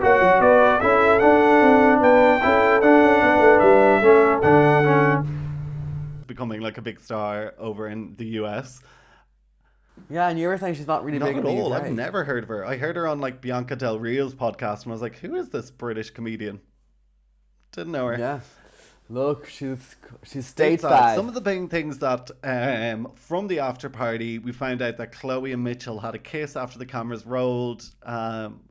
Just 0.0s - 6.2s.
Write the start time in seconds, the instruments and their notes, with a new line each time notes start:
0.00 tuba A#3, trombone F#4, horn C#5, trumpet F#5
0.21 tuba F#3
0.40 tuba B3, horn B4, trumpet D5
0.80 tuba C#4, trombone E4, horn A4, trumpet E5
1.19 trombone D4, tuba D4, trumpet F#5
1.61 tuba C4
1.99 tuba B3, horn B4, trumpet G5
2.42 tuba C#4, trombone E4, horn A4
2.81 tuba D4, trombone D4, trumpet F#5
3.01 tuba C#4
3.22 tuba B3, horn B4
3.39 tuba A3
3.59 tuba G3, trumpet E5
4.00 tuba A3, trombone C#4, horn A4
4.41 tuba D3, trombone D4, trumpet F#5
4.84 trombone C#4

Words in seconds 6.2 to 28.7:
becoming like a big star over in the US. Yeah, and you were saying she's not really Not big at all. I've never heard of her. I heard her on like Bianca Del Rio's podcast, and I was like, "Who is this British comedian?" Didn't know her. Yeah, look, she's she's Stateside. stateside. Some of the big things that um, from the after party, we found out that Chloe and Mitchell had a kiss after the cameras rolled. Um,